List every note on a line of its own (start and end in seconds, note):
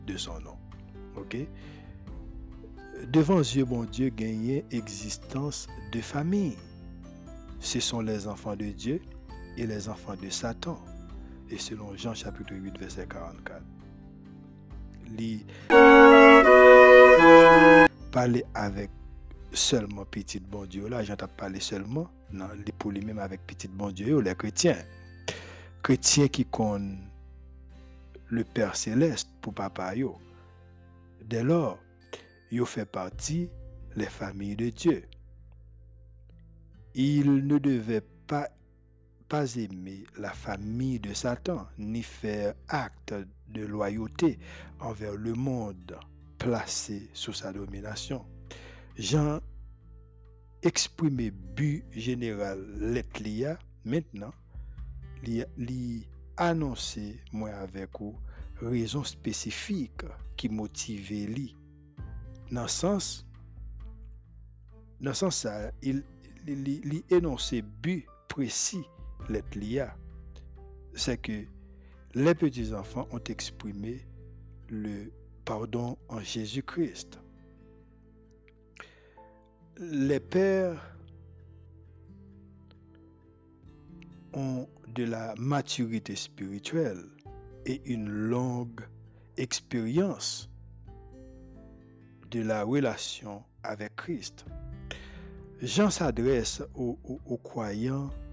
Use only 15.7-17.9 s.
15.70 16.42 A#3
15.70 16.42 C#4
15.70 16.43 C#5
15.70 16.07 F#5
16.10 16.44 E5
16.42 17.16 B3
16.42 17.14 F#4
16.42 17.87 B4
16.42 17.16 D#5
17.16 17.87 E3
17.16 17.51 E4
17.16 17.87 G#5
17.51 17.87 D#4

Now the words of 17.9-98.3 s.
parler avec seulement petit bon Dieu. Là, j'entends parler seulement non, pour lui-même avec petit bon Dieu, les chrétiens. Chrétiens qui connaissent le Père céleste pour papa yo. Dès lors, yo fait partie les familles de Dieu. Il ne devait pas, pas aimer la famille de Satan, ni faire acte de loyauté envers le monde placé sous sa domination. Jean exprimé but général l'etlia maintenant, lui annoncer moi avec vous raison spécifique qui motivait lui. Dans sens, dans sens, il, il énoncé but précis l'être c'est que les petits-enfants ont exprimé le pardon en Jésus-Christ. Les pères ont de la maturité spirituelle et une longue expérience de la relation avec Christ. Jean s'adresse aux, croyants